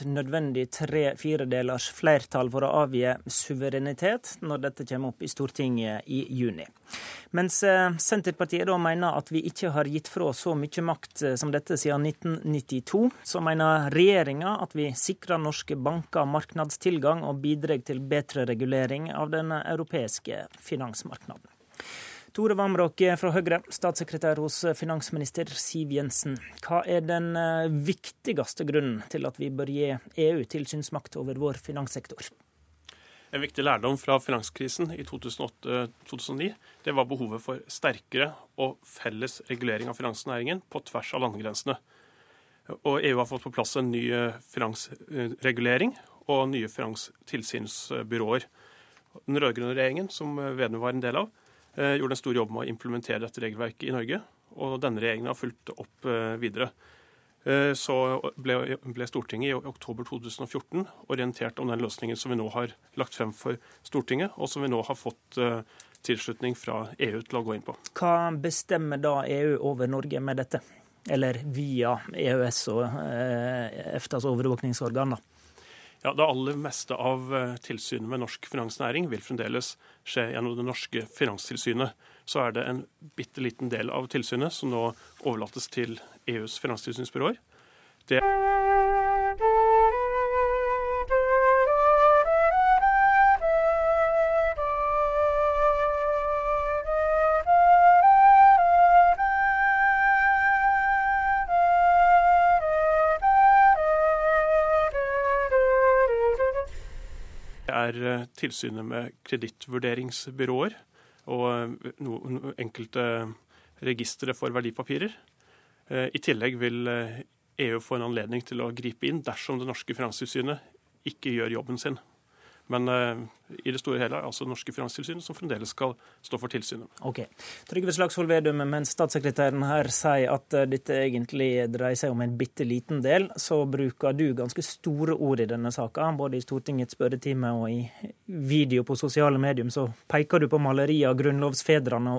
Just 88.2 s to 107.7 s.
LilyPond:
\new Staff \with { instrumentName = "flute" } { \time 4/4 \tempo 4 = 104 g'2 a'4 b'4~ | b'4 c''4 d''4 e''8 fis''8 | g''4 e''2 d''4~ | d''2. dis''4 |
f''4 g''4 f''4 g''4~ | g''2. f''4~ | f''4 dis''4 g''4 dis''4~ | dis''4 cis''4 c''4 ais'8 c''16 cis''16 | }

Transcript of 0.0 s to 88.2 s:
nødvendig tre-firedelers flertall for å avgi suverenitet når dette kommer opp i Stortinget i juni. Mens uh, Senterpartiet da mener at vi ikke har gitt fra så mye makt uh, som dette siden 1992, så mener regjeringa at vi sikrer norske banker marknadstilgang og bidrar til bedre regulering av den europeiske finansmarkedet finansmarkedet. Tore Vamråk fra Høyre, statssekretær hos finansminister Siv Jensen. Hva er den eh, viktigste grunnen til at vi bør gi EU tilsynsmakt over vår finanssektor? En viktig lærdom fra finanskrisen i 2008-2009 det var behovet for sterkere og felles regulering av finansnæringen på tvers av landegrensene. Og EU har fått på plass en ny eh, finansregulering og nye finanstilsynsbyråer. Den rød-grønne regjeringen, som Vedum var en del av, eh, gjorde en stor jobb med å implementere dette regelverket i Norge. Og denne regjeringen har fulgt opp eh, videre. Eh, så ble, ble, Stortinget i oktober 2014 orientert om den løsningen som vi nå har lagt frem for Stortinget, og som vi nå har fått tilslutning fra EU til å gå inn på. Hva bestemmer da EU over Norge med dette? Eller via EØS og EFTAs overvåkningsorgan, da? Ja, Det aller meste av eh, tilsynet med norsk finansnæring vil fremdeles skje gjennom det norske finanstilsynet. Så er det en bitte liten del av tilsynet som nå overlates til EUs finanstilsynsbyråer. Det